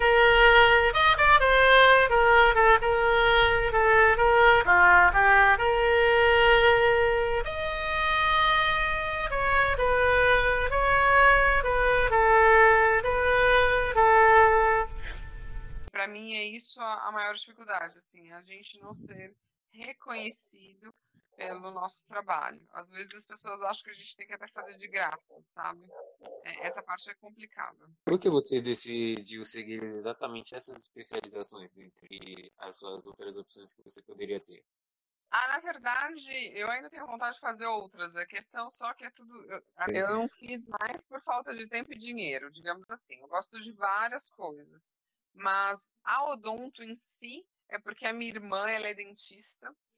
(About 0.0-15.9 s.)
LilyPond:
\new Staff \with { instrumentName = "oboe" } { \time 4/4 \tempo 4 = 129 ais'2 dis''8 d''8 c''4~ | c''8 ais'4 a'8 ais'2 | a'4 ais'4 f'4 g'4 | ais'1 |
dis''1 | cis''4 b'2 cis''4~ | cis''4 b'4 a'2 | b'2 a'2 | }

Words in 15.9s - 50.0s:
para mim é isso a, a maior dificuldade, assim, a gente não ser reconhecido pelo nosso trabalho. Às vezes as pessoas acham que a gente tem que até fazer de graça, sabe? É, essa parte é complicada. Por que você decidiu seguir exatamente essas especializações entre as suas outras opções que você poderia ter? Ah, na verdade, eu ainda tenho vontade de fazer outras. A questão só que é tudo. Eu, eu não fiz mais por falta de tempo e dinheiro, digamos assim. Eu gosto de várias coisas. Mas a odonto em si é porque a minha irmã ela é dentista